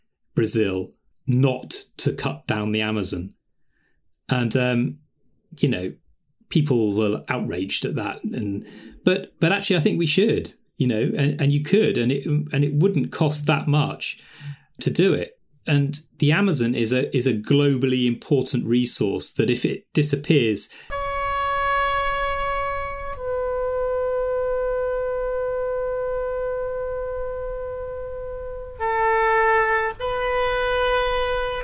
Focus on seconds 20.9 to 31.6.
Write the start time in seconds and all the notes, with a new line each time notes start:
20.90 C#5
23.16 B4
28.79 A4
29.99 B4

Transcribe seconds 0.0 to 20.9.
Brazil not to cut down the Amazon, and um, you know, people were outraged at that. And but but actually, I think we should, you know, and, and you could, and it and it wouldn't cost that much to do it. And the Amazon is a is a globally important resource that if it disappears,